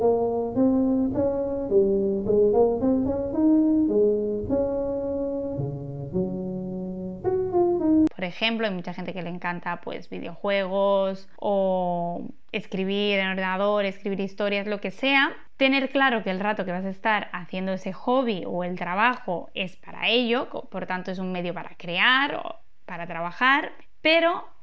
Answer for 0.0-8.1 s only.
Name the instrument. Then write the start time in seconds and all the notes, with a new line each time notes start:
tuba
0.00 A#3
0.55 C4
1.14 C#4
1.69 G3
2.26 G#3
2.53 A#3
2.81 C4
3.05 C#4
3.33 D#4
3.88 G#3
4.49 C#4
5.57 C#3
6.12 F#3
7.24 F#4
7.52 F4
7.79 D#4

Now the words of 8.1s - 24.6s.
por ejemplo, hay mucha gente que le encanta pues videojuegos o escribir en ordenador, escribir historias, lo que sea, tener claro que el rato que vas a estar haciendo ese hobby o el trabajo es para ello, por tanto es un medio para crear o para trabajar, pero